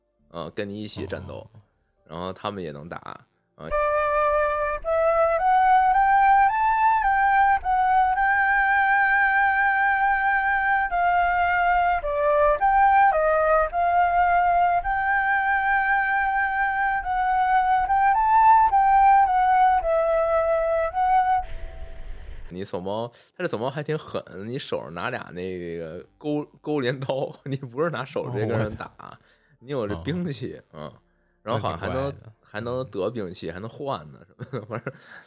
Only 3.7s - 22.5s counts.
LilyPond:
\new Staff \with { instrumentName = "flute" } { \time 4/4 \tempo 4 = 108 d''2 e''4 fis''4 | g''4 a''4 g''4 fis''4 | g''1~ | g''4 f''2 d''4 |
g''4 dis''4 f''2 | g''1 | fis''4. g''8 a''4 g''4 | fis''4 e''2 fis''4 | }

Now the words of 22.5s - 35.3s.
你守猫，他这守猫还挺狠，你手上拿俩那个勾勾镰刀，你不是拿手直接跟人打，你有这哦兵器啊，然后好像还能还能得兵器，还能换呢什么的，反正